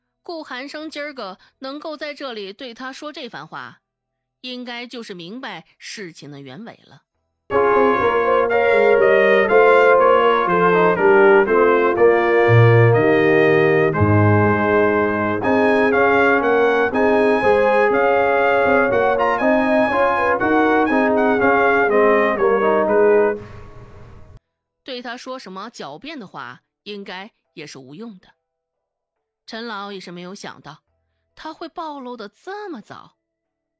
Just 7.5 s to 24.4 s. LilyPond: <<
  \new Staff \with { instrumentName = "trumpet" } { \time 4/4 \tempo 4 = 121 cis''2 f''4 dis''4 | f''4 cis''4 c''4 ais'4 | c''4 d''2 dis''4~ | dis''4 c''2. |
gis''4 f''4 fis''4 gis''4~ | gis''4 f''2 fis''8 ais''8 | gis''2 fis''4 gis''8 fis''8 | f''4 dis''4 cis''4 b'4 | }
  \new Staff \with { instrumentName = "horn" } { \time 4/4 gis'4 ais'8 c''8 cis''2 | c''4. ais'8 a'4 g'4 | f'2. g'4~ | g'4 dis'2. |
gis'2 ais'4 gis'4 | c''4 cis''2. | dis''4 cis''8 b'8 ais'4 gis'4~ | gis'2 ais'4 gis'4 | }
  \new Staff \with { instrumentName = "trombone" } { \time 4/4 f'2 ais'2 | f'2~ f'8 dis'8 d'4 | c'4 ais2.~ | ais4 gis2. |
dis'4 cis'2 dis'4 | gis'2. fis'8 f'8 | dis'4 f'4 fis'4 dis'4 | cis'4 c'4 ais8 dis'4. | }
  \new Staff \with { instrumentName = "tuba" } { \time 4/4 cis'8 c'8 ais4. gis8 g4 | a4 ais4 f4 g4 | a4 ais4 ais,4 dis4~ | dis4 gis,4 gis2 |
c'4 cis'4 ais4 c'4 | gis4 cis'4. c'8 ais4 | c'4 cis'4 dis'4 c'4 | cis'4 gis4 g4 gis4 | }
>>